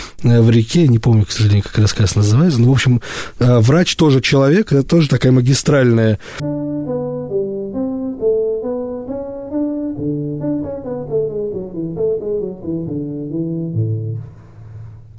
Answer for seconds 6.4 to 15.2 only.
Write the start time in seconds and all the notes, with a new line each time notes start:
6.40 D4
6.86 B3
7.29 G3
7.73 C4
8.19 A3
8.62 B3
9.07 C#4
9.50 D4
9.97 D3
10.40 D4
10.63 C#4
10.84 B3
11.09 A3
11.28 G#3
11.53 F#3
11.73 E3
11.96 A3
12.20 G#3
12.40 F#3
12.63 E3
12.87 D3
13.30 E3
13.74 A2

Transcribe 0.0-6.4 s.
э, в реке. Не помню, к сожалению, как рассказ называется. Но, в общем, э, врач тоже человек, это тоже такая магистральная